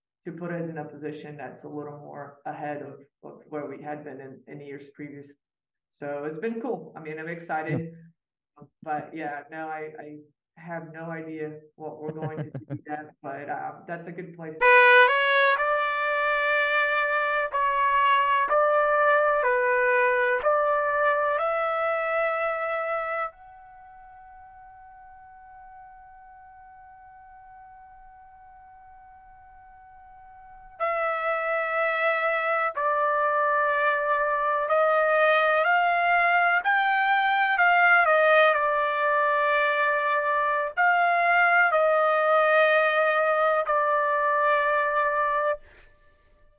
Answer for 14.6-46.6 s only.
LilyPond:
\new Staff \with { instrumentName = "trumpet" } { \time 4/4 \tempo 4 = 62 b'8 cis''8 d''2 cis''4 | d''4 b'4 d''4 e''4~ | e''4 fis''2.~ | fis''1~ |
fis''8. e''2 d''4~ d''16~ | d''8. dis''4 f''4 g''4 f''16~ | f''16 dis''8 d''2~ d''16 f''4 | dis''2 d''2 | }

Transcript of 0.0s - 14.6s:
to put us in a position that's a little more ahead of, of where we had been in, in years previous. So it's been cool. I mean, I'm excited, but yeah, no, I, I have no idea what we're going to do yet, but um, that's a good place